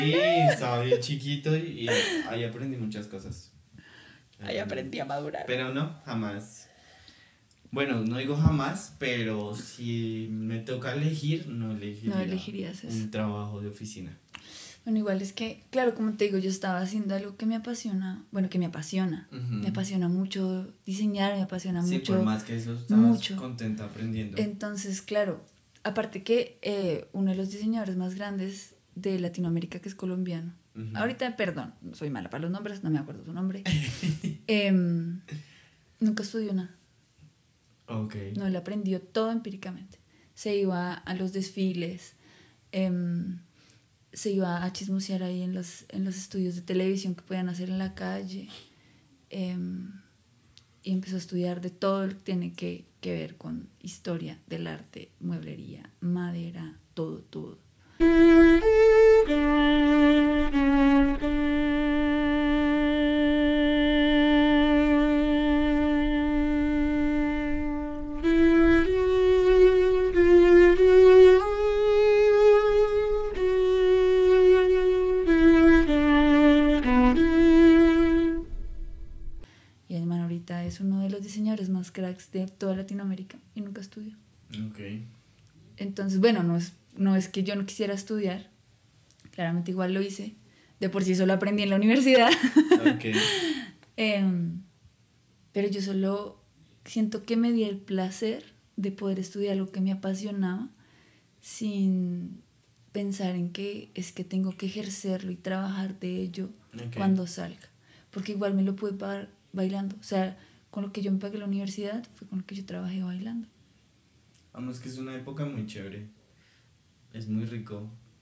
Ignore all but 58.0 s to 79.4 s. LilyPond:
\new Staff \with { instrumentName = "viola" } { \time 4/4 \tempo 4 = 94 e'4 a'4 d'2 | cis'4 d'2.~ | d'1~ | d'1 |
e'4 fis'2 f'4 | fis'4 gis'2. | fis'2. e'4 | d'4. b8 e'2 | }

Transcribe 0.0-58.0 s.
Sí, estaba bien chiquito y, y ahí aprendí muchas cosas. Ahí aprendí a madurar. Pero no, jamás. Bueno, no digo jamás, pero si me toca elegir, no elegiría, No elegirías eso. un trabajo de oficina. Bueno, igual es que, claro, como te digo, yo estaba haciendo algo que me apasiona, bueno, que me apasiona. Me apasiona mucho diseñar, me apasiona Sí, mucho. por más que eso estabas mucho. contenta aprendiendo. Entonces, claro, aparte que eh, uno de los diseñadores más grandes de Latinoamérica, que es colombiano, ahorita, perdón, soy mala para los nombres, no me acuerdo su nombre, em, nunca estudió nada. Ok. No, él aprendió todo empíricamente. Se iba a los desfiles, em, se iba a chismosear ahí en los, en los estudios de televisión que podían hacer en la calle. em, y empezó a estudiar de todo lo que tiene que, que ver con historia del arte, mueblería, madera, todo, todo.